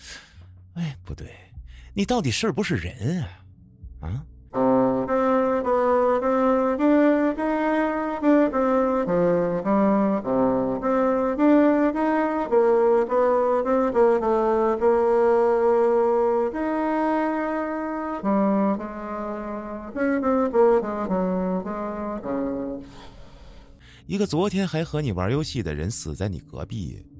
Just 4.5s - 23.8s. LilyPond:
\new Staff \with { instrumentName = "bassoon" } { \time 4/4 \tempo 4 = 105 c4 c'4 b4 c'4 | d'4 dis'4. d'8 c'4 | f4 g4 c4 c'4 | d'4 dis'4 ais4 b4 |
c'8 ais8 a4 ais2~ | ais4 dis'2. | g4 gis2 cis'8 c'8 | ais8 gis8 fis4 gis4 cis4 | }